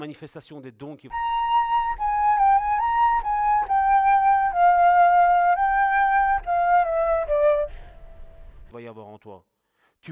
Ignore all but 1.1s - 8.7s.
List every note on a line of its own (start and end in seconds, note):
1.10 1.95 A#5
1.98 2.38 G#5
2.38 2.57 G5
2.57 2.78 G#5
2.78 3.21 A#5
3.23 3.65 G#5
3.68 4.52 G5
4.52 5.55 F5
5.55 6.40 G5
6.45 6.84 F5
6.84 7.27 E5
7.27 7.69 D5